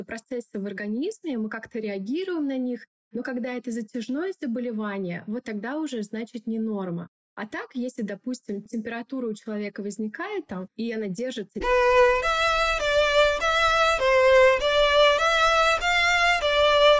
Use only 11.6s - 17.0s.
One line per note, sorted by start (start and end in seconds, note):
11.62 12.22 B4
12.22 12.79 E5
12.79 13.39 D5
13.40 13.99 E5
13.99 14.59 C5
14.60 15.18 D5
15.18 15.78 E5
15.80 16.40 F5
16.41 16.99 D5